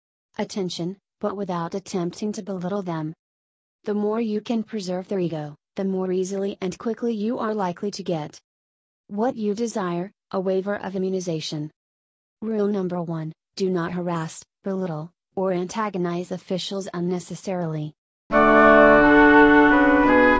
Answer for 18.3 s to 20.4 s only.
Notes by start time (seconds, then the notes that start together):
18.30 D3 A3 F#4 D5
19.00 D4 A4
19.69 C#3 B4
20.03 B2 G#4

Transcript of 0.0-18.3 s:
attention, but without attempting to belittle them. The more you can preserve their ego, the more easily and quickly you are likely to get what you desire, a waiver of immunization. Rule number 1 Do not harass, belittle, or antagonize officials unnecessarily.